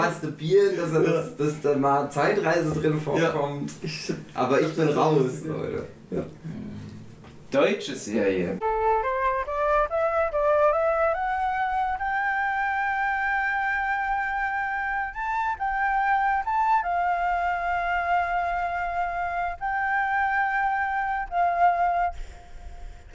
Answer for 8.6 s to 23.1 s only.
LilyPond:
\new Staff \with { instrumentName = "flute" } { \time 4/4 \tempo 4 = 142 a'4 c''4 d''4 e''4 | d''4 e''4 fis''2 | g''1~ | g''2.~ g''8 a''8~ |
a''8 g''2 a''4 f''8~ | f''1~ | f''2 g''2~ | g''2 f''2 | }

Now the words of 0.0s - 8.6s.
masturbieren, dass, er das, dass da mal Zeitreise drin vorkommt. Aber ich bin raus, Leute. Deutsche Serie.